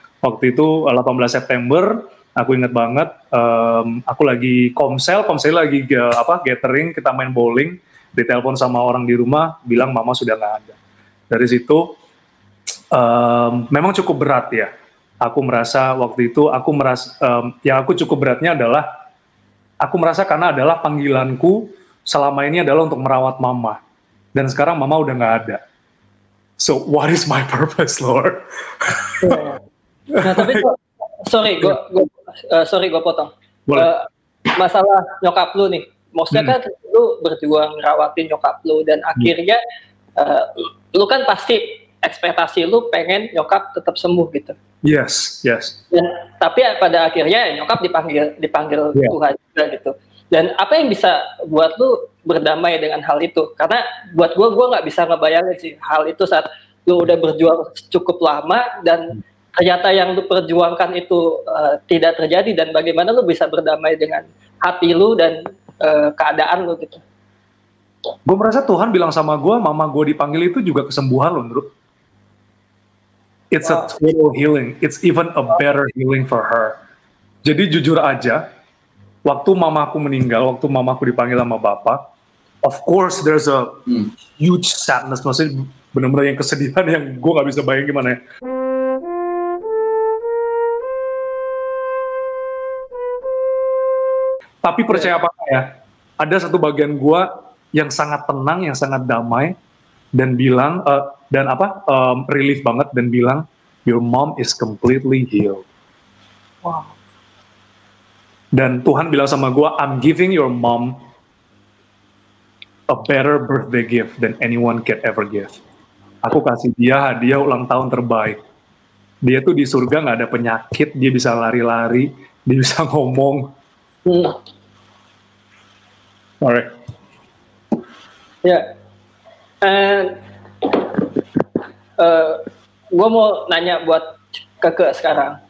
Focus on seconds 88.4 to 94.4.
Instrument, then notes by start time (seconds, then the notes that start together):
horn
88.41 C4
89.01 F4
89.61 A4
90.21 A#4
90.80 C5
92.91 B4
93.22 C5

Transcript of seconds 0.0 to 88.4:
waktu itu 18 September aku ingat banget um, aku lagi komsel komsel lagi uh, apa gathering kita main bowling ditelepon sama orang di rumah bilang mama sudah nggak ada dari situ um, memang cukup berat ya. Aku merasa waktu itu aku merasa um, yang aku cukup beratnya adalah aku merasa karena adalah panggilanku selama ini adalah untuk merawat mama dan sekarang mama udah nggak ada. So what is my purpose, Lord? Nah tapi sorry, gue uh, sorry gue potong. Uh, masalah nyokap lu nih, maksudnya hmm. kan lu berjuang ngerawatin nyokap lu dan hmm. akhirnya uh, lu kan pasti ekspektasi lu pengen nyokap tetap sembuh gitu. Yes, yes. Dan tapi pada akhirnya nyokap dipanggil dipanggil yeah. Tuhan juga gitu. Dan apa yang bisa buat lu berdamai dengan hal itu? Karena buat gua gua nggak bisa ngebayangin sih hal itu saat lu udah berjuang cukup lama dan ternyata yang lu perjuangkan itu uh, tidak terjadi dan bagaimana lu bisa berdamai dengan hati lu dan uh, keadaan lu gitu. Gue merasa Tuhan bilang sama gue, mama gue dipanggil itu juga kesembuhan loh menurut it's a total healing. It's even a better healing for her. Jadi jujur aja, waktu mamaku meninggal, waktu mamaku dipanggil sama bapak, of course there's a hmm. huge sadness, maksudnya benar-benar yang kesedihan yang gue nggak bisa bayangin gimana ya.